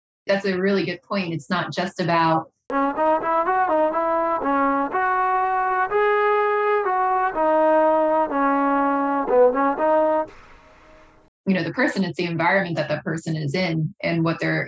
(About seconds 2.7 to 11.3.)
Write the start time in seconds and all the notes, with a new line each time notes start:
2.70 C#4
2.96 D#4
3.21 E4
3.46 F#4
3.68 D#4
3.92 E4
4.42 C#4
4.92 F#4
5.90 G#4
6.85 F#4
7.34 D#4
8.30 C#4
9.29 B3
9.52 C#4
9.78 D#4